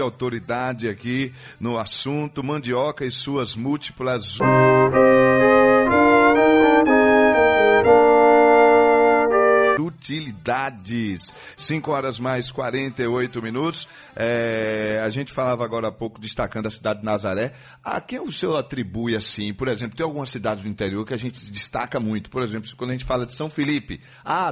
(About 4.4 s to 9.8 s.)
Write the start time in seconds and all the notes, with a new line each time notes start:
4.40 C3 D#4 G4 C5
4.91 C4 G4 C5 D#5
5.39 G#4
5.85 D4 F4 A#4 F5
6.34 D#4 G5
6.62 D4
6.85 C4 D#4 G#4 G#5
7.33 A#3 A#4 G5
7.57 G#3
7.83 A#3 D4 F5
9.30 G4 D5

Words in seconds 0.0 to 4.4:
autoridade aqui no assunto mandioca e suas múltiplas